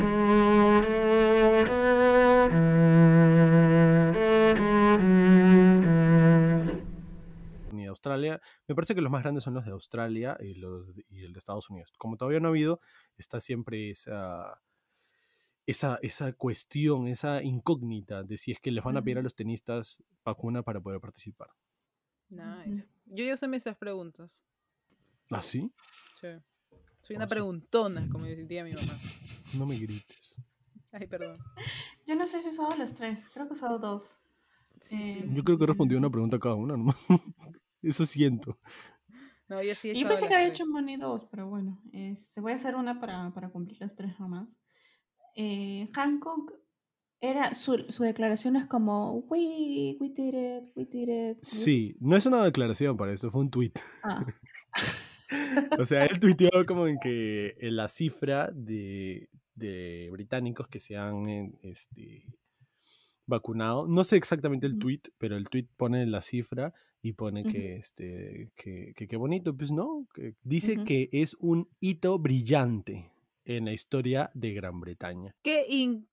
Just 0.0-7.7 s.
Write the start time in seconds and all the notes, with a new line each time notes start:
0.00 G#3
0.83 A3
1.67 B3
2.50 E3
4.13 A3
4.58 G#3
4.98 F#3
5.84 E3